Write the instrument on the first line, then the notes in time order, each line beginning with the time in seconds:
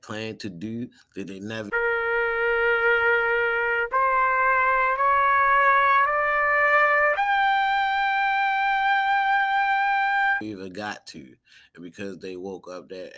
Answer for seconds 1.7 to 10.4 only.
trumpet
1.71 A#4
3.91 C5
4.96 C#5
6.06 D5
7.16 G5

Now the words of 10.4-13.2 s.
even got to. And because they woke up that